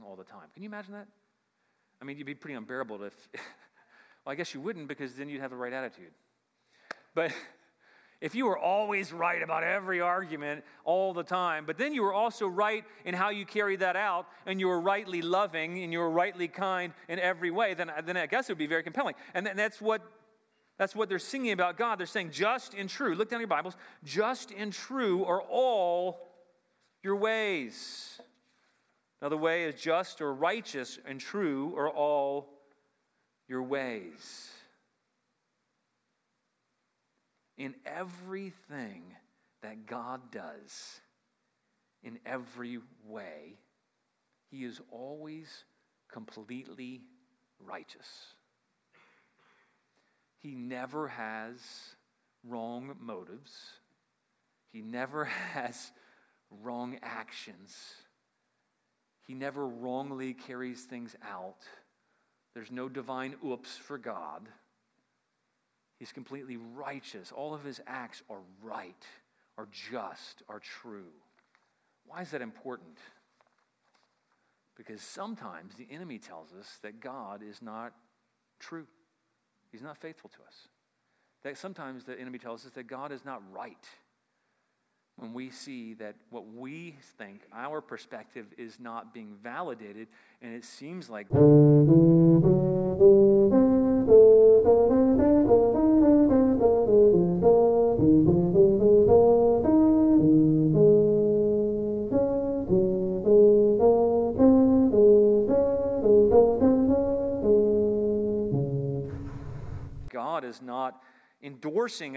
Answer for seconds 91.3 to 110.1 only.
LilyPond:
\new Staff \with { instrumentName = "tuba" } { \time 4/4 \tempo 4 = 108 d4 e4 fis4 g4 | c'4 a4 ais8 c'8 d'8 ais8 | dis'8 d'8 c'8 ais8 gis8 f8 ais4 | dis8 f8 g8 gis8 ais4 dis'4 |
dis4 gis2~ gis8 cis'8~ | cis'8 fis4 gis4 ais4 c'8~ | c'8 gis4 cis'4 gis8 ais8 c'8 | cis'4 gis2 cis4 | }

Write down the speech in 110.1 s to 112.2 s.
God is not endorsing